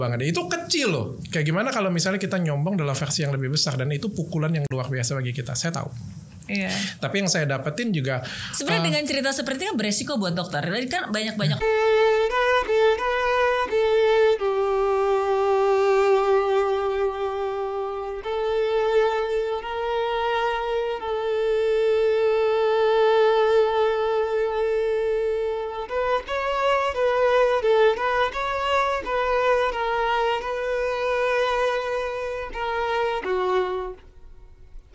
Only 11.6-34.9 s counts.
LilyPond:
\new Staff \with { instrumentName = "violin" } { \time 4/4 \tempo 4 = 86 a'4 b'8 a'8 b'4 a'4 | g'1~ | g'4. a'2 ais'8~ | ais'4. a'2~ a'8~ |
a'1~ | a'8 b'8 cis''4 b'4 a'8 b'8 | cis''4 b'4 ais'4 b'4~ | b'2 ais'4 fis'4 | }